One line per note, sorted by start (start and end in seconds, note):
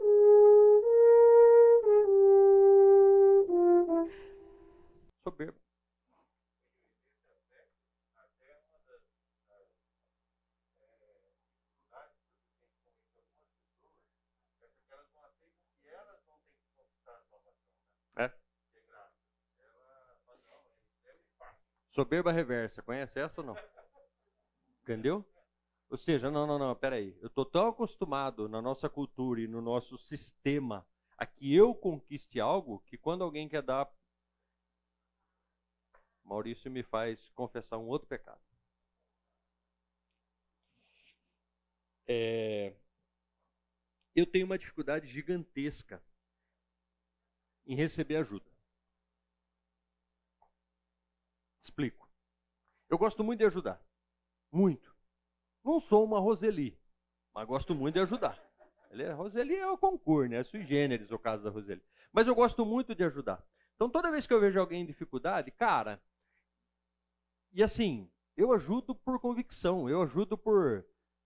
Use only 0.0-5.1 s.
0.00 0.82 G#4
0.82 1.83 A#4
1.83 2.03 G#4
2.03 3.47 G4
3.48 3.87 F4
3.87 4.08 E4